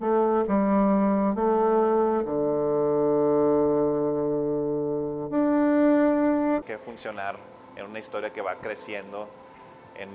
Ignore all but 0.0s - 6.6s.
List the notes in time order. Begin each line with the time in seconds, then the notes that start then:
0.00 A3
0.48 G3
1.35 A3
2.25 D3
5.29 D4